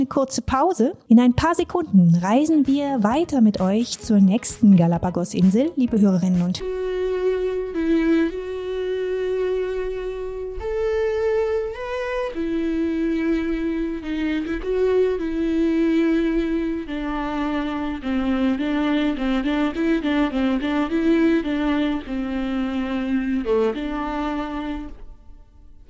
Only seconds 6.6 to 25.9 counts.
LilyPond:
\new Staff \with { instrumentName = "viola" } { \time 4/4 \tempo 4 = 105 fis'2 e'4 fis'4~ | fis'2. a'4~ | a'4 b'4 e'2~ | e'4 dis'8. e'16 fis'4 e'4~ |
e'2 d'2 | c'4 d'4 c'8 d'8 e'8 d'8 | c'8 d'8 e'4 d'4 c'4~ | c'4. a8 d'2 | }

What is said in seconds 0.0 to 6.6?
kurze Pause. In ein paar Sekunden reisen wir weiter mit euch zur nächsten Galapagos-Insel, liebe Hörerinnen und